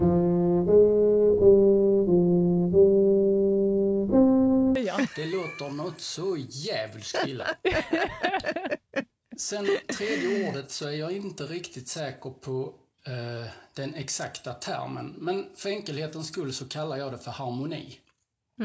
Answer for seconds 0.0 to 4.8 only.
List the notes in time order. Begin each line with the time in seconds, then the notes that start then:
0.00 F3
0.66 G#3
1.39 G3
2.06 F3
2.71 G3
4.11 C4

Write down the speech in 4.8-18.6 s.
Ja. Det låter något så jävligt illa. Sen tredje ordet så är jag inte riktigt säker på eh, den exakta termen. Men för enkelhetens skull så kallar jag det för harmoni.